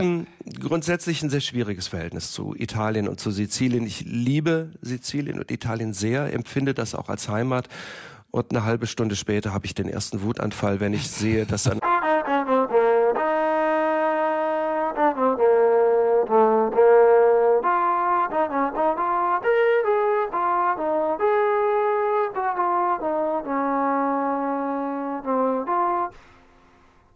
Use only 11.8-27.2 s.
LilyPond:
\new Staff \with { instrumentName = "trombone" } { \time 4/4 \tempo 4 = 134 f'8 dis'8 cis'8 c'8 ais4 dis'4~ | dis'2. d'8 c'8 | ais2 a4 ais4~ | ais4 f'4. dis'8 cis'8 dis'8 |
f'4 ais'4 gis'4 f'4 | dis'4 gis'2~ gis'8 fis'8 | f'4 dis'4 cis'2~ | cis'2 c'4 f'4 | }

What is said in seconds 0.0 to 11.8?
ein grundsätzlich ein sehr schwieriges Verhältnis zu Italien und zu Sizilien. Ich liebe Sizilien und Italien sehr, empfinde das auch als Heimat und eine halbe Stunde später habe ich den ersten Wutanfall, wenn ich sehe, dass an